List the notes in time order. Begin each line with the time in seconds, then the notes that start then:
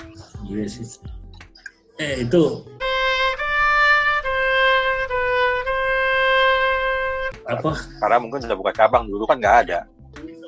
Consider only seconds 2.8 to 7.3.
2.80 C5
3.37 D5
4.23 C5
5.09 B4
5.65 C5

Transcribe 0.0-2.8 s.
Iya sih. Eh itu